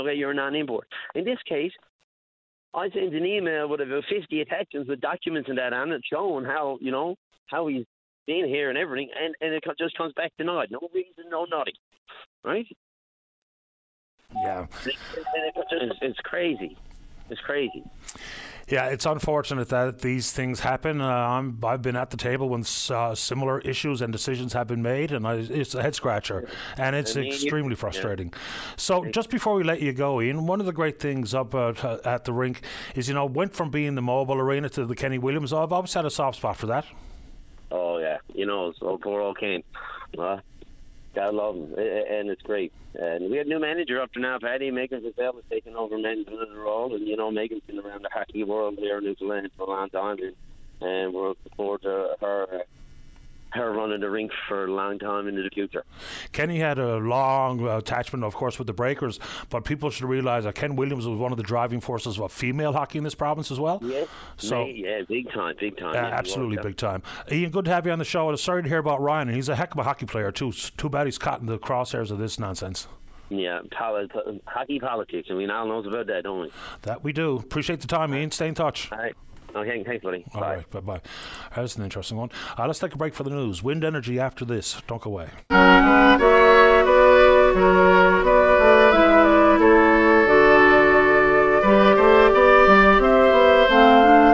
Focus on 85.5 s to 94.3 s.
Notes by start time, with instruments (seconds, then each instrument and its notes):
85.50 bassoon F#3, clarinet C#4, oboe A#4, flute F#5
85.82 bassoon G#3, oboe B4
86.18 bassoon A#3, clarinet F#4, oboe C#5, flute E5
86.84 bassoon B3, oboe B4, flute D5
87.54 bassoon F#3, oboe A#4, flute C#5
88.22 bassoon B3, oboe B4, flute D5
88.58 bassoon A3
88.91 bassoon G#3, clarinet E4, flute E5
89.23 flute D5
89.58 bassoon A3, oboe A4, flute C#5
90.26 bassoon D3, clarinet F#4, flute D5
91.61 bassoon G3, clarinet G4, oboe B4
91.96 bassoon A3, oboe C5
92.33 bassoon B3, oboe D5
92.66 bassoon G3
92.98 bassoon C4, oboe C5, flute E5
93.31 bassoon B3
93.69 bassoon A3, clarinet C4, flute F5
94.03 clarinet D4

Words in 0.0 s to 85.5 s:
Okay, you're a non-import. In this case, I sent an email with about 50 attachments with documents and that on it showing how, you know, how he's been here and everything, and, and it just comes back denied. No reason, no nothing. Right? Yeah. And it just- it's crazy. It's crazy. Yeah, it's unfortunate that these things happen. Uh, I'm, I've been at the table when uh, similar issues and decisions have been made, and I, it's a head scratcher, and it's I mean, extremely yeah. frustrating. So, just before we let you go, Ian, one of the great things up at, uh, at the rink is, you know, went from being the mobile arena to the Kenny Williams. I've always had a soft spot for that. Oh yeah, you know, so poor old Kane. Well, I love him, and it's great. And we had a new manager to now, Paddy Megan Giselle is taking over men's role, and you know Megan's been around the hockey world here in Newfoundland for a long time, and, and we're looking forward to her. Uh, her running the rink for a long time into the future. Kenny had a long attachment, of course, with the Breakers, but people should realise that Ken Williams was one of the driving forces of female hockey in this province as well. Yeah, so yeah, big time, big time. Uh, yeah, absolutely, big time. Ian, good to have you on the show. I'm sorry to hear about Ryan, and he's a heck of a hockey player too. Too bad he's caught in the crosshairs of this nonsense. Yeah, poli- hockey politics, and we all knows about that, don't we? That we do. Appreciate the time, Ian. Stay in touch. All right. Okay, thanks, buddy. All Bye. right, bye bye. That's an interesting one. Uh, let's take a break for the news. Wind energy after this. Don't go away.